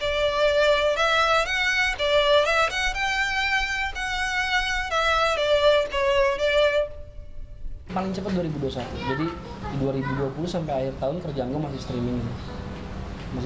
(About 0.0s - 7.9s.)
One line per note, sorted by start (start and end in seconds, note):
0.00 0.96 D5
0.96 1.45 E5
1.45 1.94 F#5
1.99 2.45 D5
2.45 2.69 E5
2.70 2.94 F#5
2.94 3.92 G5
3.95 4.90 F#5
4.90 5.37 E5
5.37 5.86 D5
5.91 6.38 C#5
6.38 6.87 D5